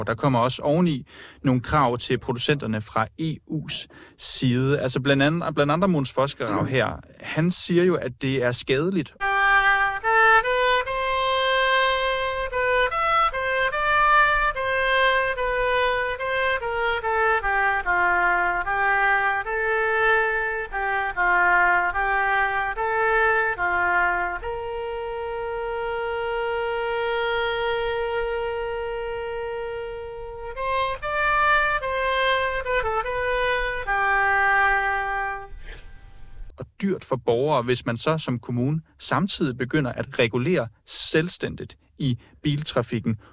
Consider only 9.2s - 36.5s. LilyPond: \new Staff \with { instrumentName = "oboe" } { \time 4/4 \tempo 4 = 73 g'4 a'8 b'8 c''2 | b'8 e''8 c''8 d''4 c''4 b'8~ | b'8 c''8 ais'8 a'8 g'8 f'4 g'8~ | g'8 a'4. g'8 f'4 g'8~ |
g'8 a'4 f'4 ais'4.~ | ais'1~ | ais'2 c''8 d''4 c''8~ | c''8 b'16 a'16 b'4 g'2 | }